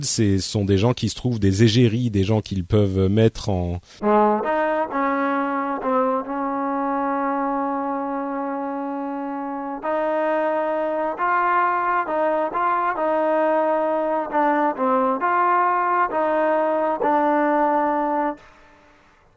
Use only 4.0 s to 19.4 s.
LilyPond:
\new Staff \with { instrumentName = "trombone" } { \time 4/4 \tempo 4 = 134 gis4 dis'4 cis'2 | c'4 cis'2.~ | cis'1~ | cis'4 dis'2. |
f'2 dis'4 f'4 | dis'2. d'4 | c'4 f'2 dis'4~ | dis'4 d'2. | }